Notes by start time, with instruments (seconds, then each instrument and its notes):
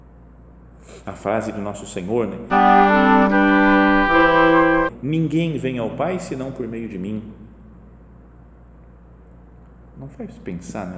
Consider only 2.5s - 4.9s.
2.50 bassoon G3, clarinet B3, oboe D4, flute G4
2.89 clarinet C4, flute A4
3.29 clarinet D4, oboe G4, flute B4
4.06 bassoon E3, clarinet E4
4.12 flute C5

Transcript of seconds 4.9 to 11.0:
ninguém vem ao Pai senão por meio de mim. Não faz pensar, né?